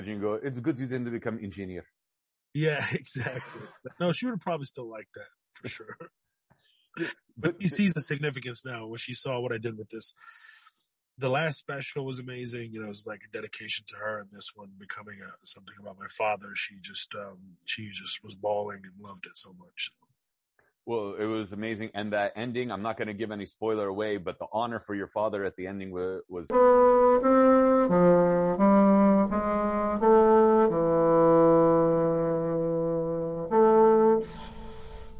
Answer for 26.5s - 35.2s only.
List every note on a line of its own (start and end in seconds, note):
26.50 27.20 B3
27.21 27.88 C4
27.88 28.57 F3
28.57 29.27 G3
29.30 29.99 G#3
29.99 30.69 A3
30.69 33.48 E3
33.49 34.19 A3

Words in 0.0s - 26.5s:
at you and go, it's good you didn't become engineer. Yeah, exactly. no, she would have probably still liked that for sure. But But she sees the significance now when she saw what I did with this. The last special was amazing. You know, it was like a dedication to her and this one becoming a, something about my father. She just, um, she just was bawling and loved it so much. Well, it was amazing. And that ending, I'm not going to give any spoiler away, but the honor for your father at the ending was, was